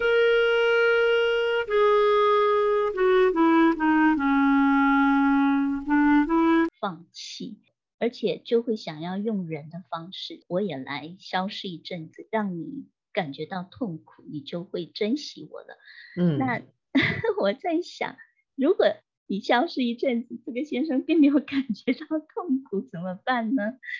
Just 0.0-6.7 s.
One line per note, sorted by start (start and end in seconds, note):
0.00 1.67 A#4
1.67 2.92 G#4
2.93 3.32 F#4
3.32 3.73 E4
3.76 4.15 D#4
4.15 5.82 C#4
5.86 6.25 D4
6.25 6.67 E4